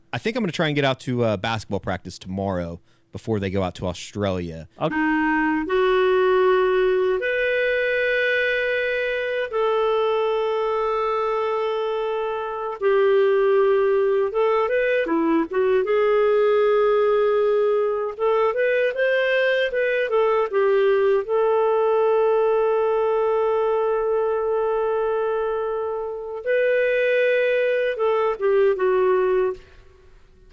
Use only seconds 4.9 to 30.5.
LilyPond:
\new Staff \with { instrumentName = "clarinet" } { \time 4/4 \tempo 4 = 78 dis'4 fis'2 b'4~ | b'2 a'2~ | a'2~ a'16 g'4.~ g'16~ | g'16 a'8 b'8 e'8 fis'8 gis'4.~ gis'16~ |
gis'4~ gis'16 a'8 b'8 c''4 b'8 a'16~ | a'16 g'4 a'2~ a'8.~ | a'1 | b'2 a'8 g'8 fis'4 | }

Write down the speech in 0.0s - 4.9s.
I think I'm going to try and get out to uh, basketball practice tomorrow before they go out to Australia. I'll